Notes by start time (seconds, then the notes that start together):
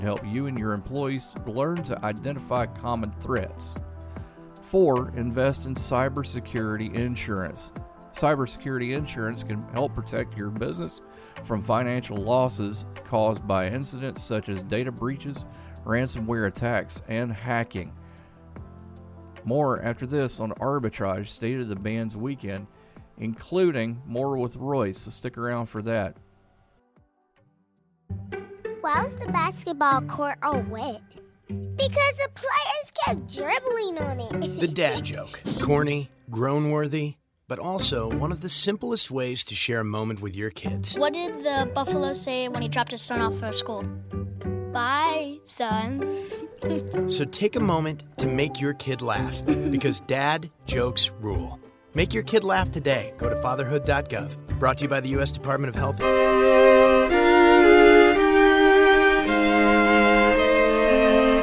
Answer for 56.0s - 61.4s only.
56.00 C4 G4 C5 D#5
57.08 D4 F4 A#4 F5
57.63 G#4
58.14 D#4 G4 G5
59.25 G#3 C5 F5
60.35 A3 D#5
60.88 C4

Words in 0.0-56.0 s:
help you and your employees learn to identify common threats. 4. Invest in cybersecurity insurance. Cybersecurity insurance can help protect your business from financial losses caused by incidents such as data breaches, ransomware attacks, and hacking. More after this on Arbitrage State of the Bands weekend, including more with Royce, so stick around for that. Why was the basketball court all wet? Because the players kept dribbling on it. The dad joke. Corny, groan worthy, but also one of the simplest ways to share a moment with your kids. What did the buffalo say when he dropped his son off for school? Bye, son. So take a moment to make your kid laugh because dad jokes rule. Make your kid laugh today. Go to fatherhood.gov. Brought to you by the U.S. Department of Health